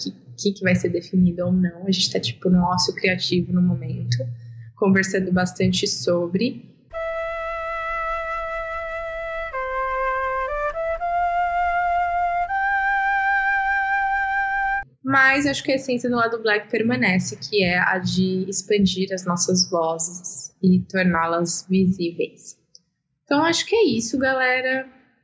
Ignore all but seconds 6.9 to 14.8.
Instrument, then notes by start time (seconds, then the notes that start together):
flute
6.92 E5
9.52 C5
10.47 D5
10.73 E5
10.99 F5
12.47 G5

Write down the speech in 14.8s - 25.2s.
Mas acho que a essência do lado black permanece, que é a de expandir as nossas vozes e torná-las visíveis. Então acho que é isso, galera.